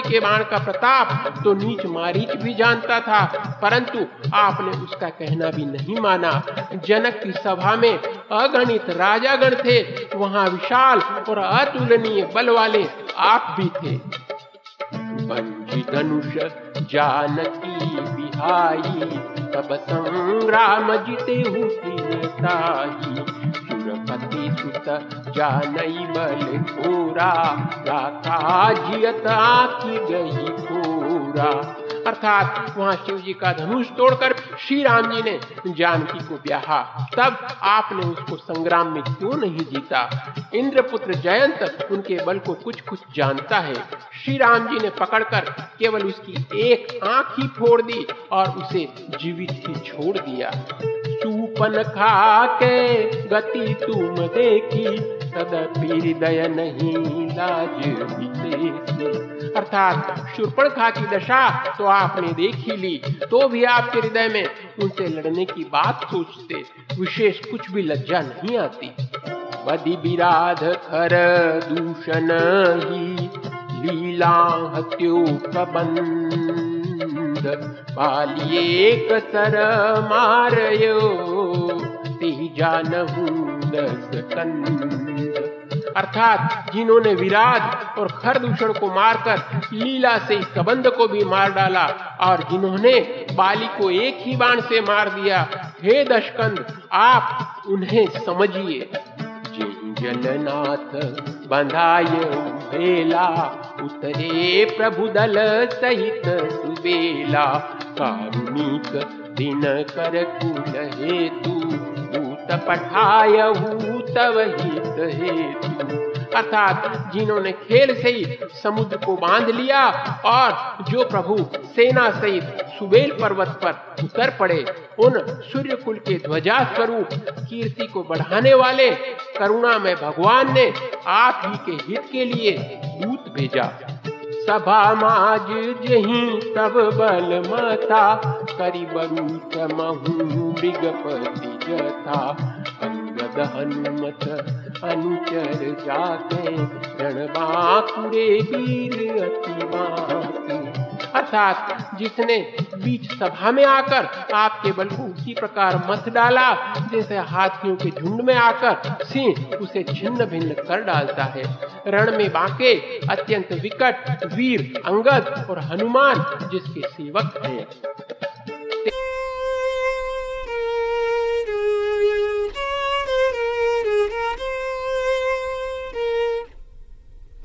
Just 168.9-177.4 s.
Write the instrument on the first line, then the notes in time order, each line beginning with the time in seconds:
violin
168.90 C5
170.46 A#4
171.45 G#4
172.54 C#5
173.06 C5
173.32 A#4
173.84 G#4
174.10 A#4
174.37 C5
175.92 A#4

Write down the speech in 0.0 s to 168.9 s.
के बाण का प्रताप तो नीच मारीच भी जानता था, परंतु आपने उसका कहना भी नहीं माना। जनक की सभा में अगणित राजागण थे, वहाँ विशाल और अतुलनीय बल वाले आप भी थे। धनुष जानकी बिहाई तब संग्राम जीते हुई जानई बल घोरा राता जियत आखी गई छोड़ा अर्थात वहाँ शिव जी का धनुष तोड़कर श्री राम जी ने जानकी को ब्याहा, तब आपने उसको संग्राम में क्यों नहीं जीता? इंद्रपुत्र जयंत उनके बल को कुछ कुछ जानता है। श्री राम जी ने पकड़कर केवल उसकी एक आँख ही फोड़ दी और उसे जीवित ही छोड़ दिया। सूपन खा के गति तुम देखी तदपि हृदय नहीं लाज अर्थात शूर्पणखा की दशा तो आपने देख ली तो भी आपके हृदय में उनसे लड़ने की बात सोचते, विशेष कुछ भी लज्जा नहीं आती। बदि विराध खर दूषण ही, लीला हत्यो प्रबंध। पालिए कसर मारयो, ते जानहू दस कंद। अर्थात जिन्होंने विराट और खरदूषण को मारकर लीला से कबंध को भी मार डाला और जिन्होंने बाली को एक ही बाण से मार दिया, हे दशकंद, आप उन्हें समझिए। जलनाथ बंधाय भेला उतरे प्रभु दल सहित सुबेला कारुणिक दिन कर कुल हेतु भूत पठाय तव हित हेतु अर्थात जिन्होंने खेल से ही समुद्र को बाँध लिया और जो प्रभु सेना सहित सुबेल पर्वत पर उतर पड़े, उन सूर्य कुल के ध्वजा स्वरूप कीर्ति को बढ़ाने वाले करुणा में भगवान ने आप ही के हित के लिए दूत भेजा। सभा माज जही सब बल मथा करी महू मृगपति जथा अंगद हनुमत अनुचर जाते रणबाकुरे वीर अति अर्थात जिसने बीच सभा में आकर आपके बल को उसी प्रकार मत डाला, जैसे हाथियों के झुंड में आकर सिंह उसे छिन्न भिन्न कर डालता है। रण में बांके अत्यंत विकट, वीर, अंगद और हनुमान जिसके सेवक हैं। ते